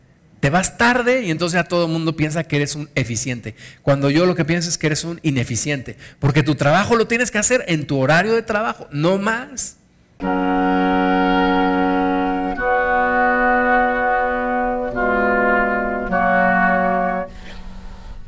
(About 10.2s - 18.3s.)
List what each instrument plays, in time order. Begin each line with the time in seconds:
10.20 bassoon F#3, clarinet C#4, oboe A#4, flute F#5
12.55 bassoon B3, clarinet B3, oboe F#4, flute D5
14.90 bassoon B2, clarinet G#3, oboe F4
16.08 bassoon F#3, clarinet A#3, oboe F#4, flute C#5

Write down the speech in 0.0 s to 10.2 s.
Te vas tarde y entonces ya todo el mundo piensa que eres un eficiente. Cuando yo lo que pienso es que eres un ineficiente. Porque tu trabajo lo tienes que hacer en tu horario de trabajo, no más.